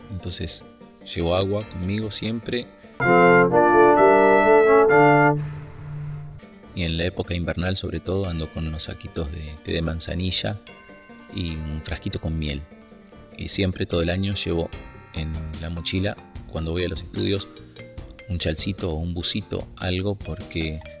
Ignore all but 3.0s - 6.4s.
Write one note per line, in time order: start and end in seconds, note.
3.00 3.50 F3
3.00 3.50 C4
3.00 3.52 A4
3.00 3.47 F5
3.50 3.72 A#3
3.50 4.65 D4
3.50 3.97 F4
3.50 3.96 D5
3.72 3.96 A3
3.96 4.44 G3
3.96 4.44 A#4
3.96 4.88 E5
4.44 4.90 A3
4.44 5.39 A4
4.65 4.88 C#4
4.88 5.37 D3
4.88 5.36 D4
4.88 5.35 F5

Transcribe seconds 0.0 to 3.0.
Entonces llevo agua conmigo siempre